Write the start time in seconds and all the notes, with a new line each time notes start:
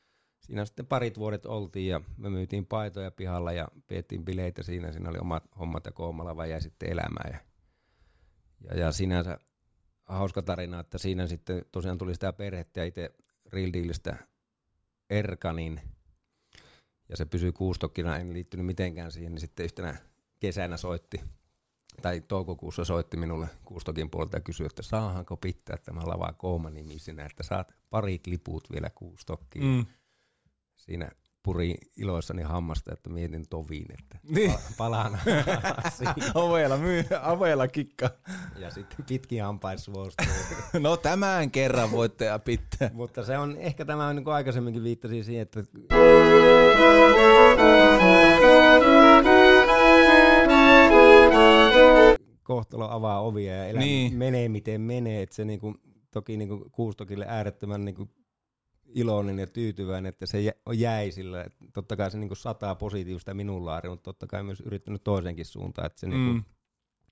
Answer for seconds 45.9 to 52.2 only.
45.90 E3 B3 G#4 E5
46.72 G#3 E4 B4
47.12 A3 A4 C#5
47.35 B3
47.56 A3 D#4 B4 F#5
47.78 G#3
47.99 F#3 E4 G#5
48.20 E3
48.40 B3 D#4 F#5
48.80 C#4 E4 E5
49.00 A#4
49.22 D#4 F#4 B4 F#5
49.66 E4 G#5
50.06 D#4
50.44 C#4 C#5 A5
50.89 B3 G#4 G#5
51.30 A3 C#5 F#5
51.71 B3 D#4 B4
51.95 A4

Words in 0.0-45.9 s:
siinä sitten parit vuodet oltiin ja me myytiin paitoja pihalla ja piettiin bileitä siinä. Siinä oli omat hommat ja Koomalava jäi sitten elämään. Ja, ja, ja sinänsä hauska tarina, että siinä sitten tosiaan tuli sitä perhettä ja itse Real Dealista Erkanin ja se pysyi kuustokkina, en liittynyt mitenkään siihen, niin sitten yhtenä kesänä soitti tai toukokuussa soitti minulle Kuustokin puolelta ja kysyi, että saahanko pitää tämä lava kooma nimisinä, että saat parit liput vielä Kuustokkiin. Mm. Siinä puri iloissani hammasta, että mietin toviin, että Niin. pa- palaan ovella, myy, ovella kikka. ja sitten pitkin hampain. No tämän kerran voitte pitää. Mutta se on, ehkä tämä on niin kuin aikaisemminkin viittasin siihen, että